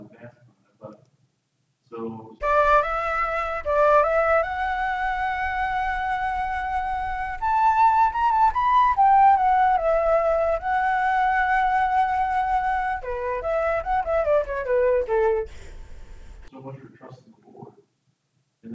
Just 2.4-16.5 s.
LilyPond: \new Staff \with { instrumentName = "flute" } { \time 4/4 \tempo 4 = 147 d''4 e''2 d''4 | e''4 fis''2.~ | fis''1~ | fis''16 a''4.~ a''16 ais''8 a''8 b''4 |
g''4 fis''4 e''2 | fis''1~ | fis''2 b'4 e''4 | fis''8 e''8 d''8 cis''8 b'4 a'4 | }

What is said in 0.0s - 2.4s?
with his mask so,